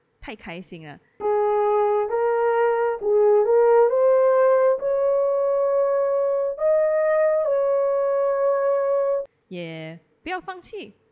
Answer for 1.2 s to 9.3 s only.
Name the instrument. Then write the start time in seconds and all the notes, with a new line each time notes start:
horn
1.20 G#4
2.09 A#4
3.01 G#4
3.45 A#4
3.89 C5
4.79 C#5
6.57 D#5
7.45 C#5